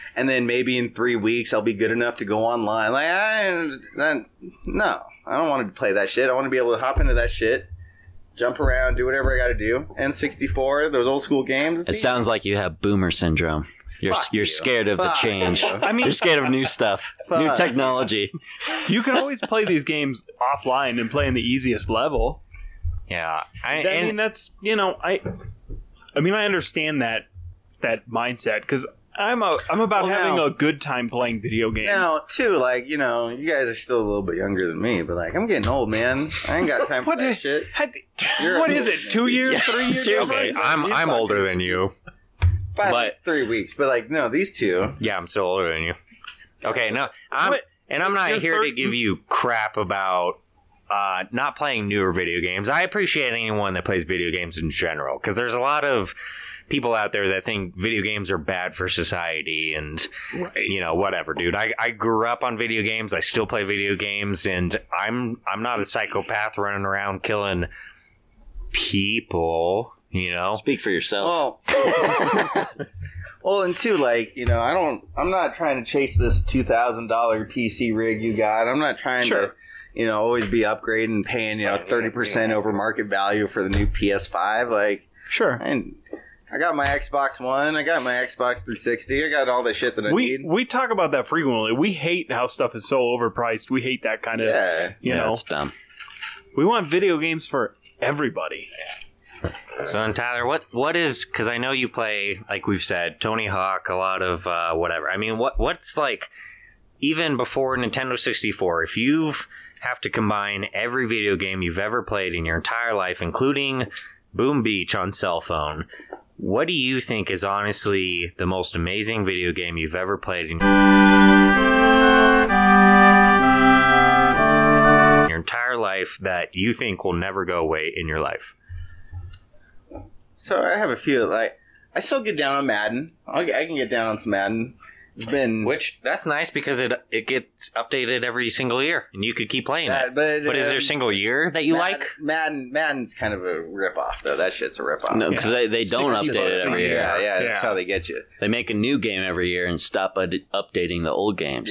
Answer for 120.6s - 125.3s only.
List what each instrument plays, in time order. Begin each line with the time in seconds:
120.60 cello G3, clarinet D4, oboe G4 B4
121.53 cello A3, clarinet C4, oboe C5
121.99 oboe F#4
122.47 cello G3, clarinet B3, oboe G4 D5
123.38 cello C3, clarinet C4, oboe E5
123.88 clarinet B3
124.35 cello D3, clarinet A3, oboe D5
124.83 oboe F#4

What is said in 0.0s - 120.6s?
and then maybe in three weeks I'll be good enough to go online. Like, I that, no, I don't want to play that shit. I want to be able to hop into that shit, jump around, do whatever I got to do. N64, those old school games. It sounds like you have boomer syndrome. You're Fuck you're you. scared of the change. you. I mean, You're scared of new stuff, new Fuck. technology. you can always play these games offline and play in the easiest level. Yeah, I, I and- mean, that's you know, I, I mean, I understand that that mindset because I'm a I'm about Well, having now- a good time playing video games. Now, too, like, you know, you guys are still a little bit younger than me, but like, I'm getting old, man. I ain't got time for What that the- shit. Had- You're what it? Two years, Yeah, three years? seriously. okay. I'm I'm older than you. Five, but- three weeks, but like, no, these two. Yeah, I'm still older than you. Okay, no, I'm What? and I'm not You're here to give you crap about uh, not playing newer video games. I appreciate anyone that plays video games in general because there's a lot of people out there that think video games are bad for society and you know whatever, dude. I, I grew up on video games. I still play video games, and I'm I'm not a psychopath running around killing people. You know, Speak for yourself. Well, well, and two, like, you know, I don't, I'm not trying to chase this $2,000 PC rig you got. I'm not trying Sure. to, you know, always be upgrading paying, you know, 30% over market value for the new PS5. Like, Sure. and I got my Xbox One, I got my Xbox 360, I got all the shit that I We need. we talk about that frequently. We hate how stuff is so overpriced. We hate that kind of. Yeah. You yeah, know, it's dumb. we want video games for everybody. So then, Tyler, what what is? Because I know you play, like we've said, Tony Hawk, a lot of uh, whatever. I mean, what what's like even before Nintendo sixty four? If you've have to combine every video game you've ever played in your entire life, including Boom Beach on cell phone. What do you think is honestly the most amazing video game you've ever played in